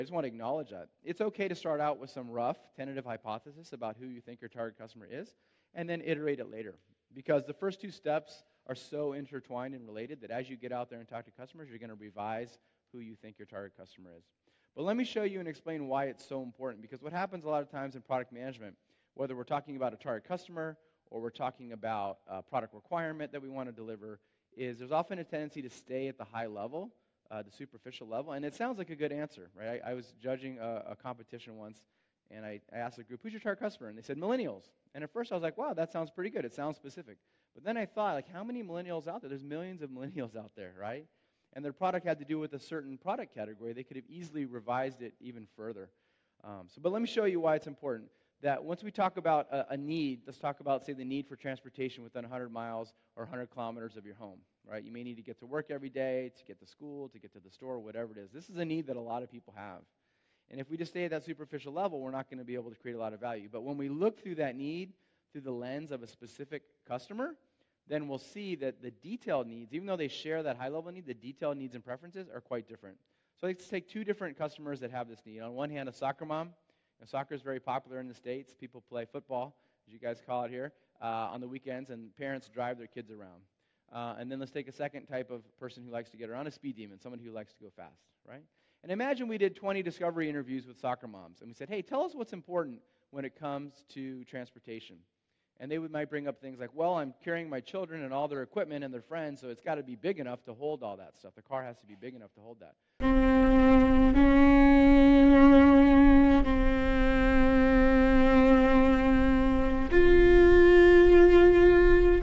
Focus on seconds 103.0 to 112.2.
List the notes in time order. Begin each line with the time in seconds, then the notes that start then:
103.00 C4
104.14 C#4
106.44 C4
109.91 F4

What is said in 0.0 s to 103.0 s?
I just want to acknowledge that. It's okay to start out with some rough, tentative hypothesis about who you think your target customer is, and then iterate it later. Because the first two steps are so intertwined and related that as you get out there and talk to customers, you're going to revise who you think your target customer is. But let me show you and explain why it's so important. Because what happens a lot of times in product management, whether we're talking about a target customer or we're talking about a product requirement that we want to deliver, is there's often a tendency to stay at the high level, uh, the superficial level, and it sounds like a good answer, right? I, I was judging a, a, competition once, and I, I asked the group, "Who's your target customer?" And they said, "Millennials." And at first, I was like, "Wow, that sounds pretty good. It sounds specific." But then I thought, like, how many millennials out there? There's millions of millennials out there, right? And their product had to do with a certain product category. They could have easily revised it even further. Um, so, but let me show you why it's important that once we talk about a, a, need, let's talk about, say, the need for transportation within 100 miles or 100 kilometers of your home, right? You may need to get to work every day, to get to school, to get to the store, whatever it is. This is a need that a lot of people have. And if we just stay at that superficial level, we're not going to be able to create a lot of value. But when we look through that need through the lens of a specific customer, then we'll see that the detailed needs, even though they share that high level need, the detailed needs and preferences are quite different. So let's take two different customers that have this need. On one hand, a soccer mom now, soccer is very popular in the States. People play football, as you guys call it here, uh, on the weekends, and parents drive their kids around. Uh, and then let's take a second type of person who likes to get around a speed demon, someone who likes to go fast, right? And imagine we did 20 discovery interviews with soccer moms, and we said, hey, tell us what's important when it comes to transportation. And they would, might bring up things like, well, I'm carrying my children and all their equipment and their friends, so it's got to be big enough to hold all that stuff. The car has to be big enough to hold that.